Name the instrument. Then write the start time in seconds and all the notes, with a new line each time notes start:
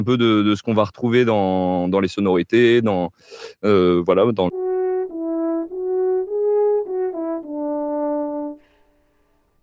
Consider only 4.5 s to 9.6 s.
horn
4.50 F#4
5.09 E4
5.70 F#4
6.26 G#4
6.86 F#4
7.13 E4
7.42 D4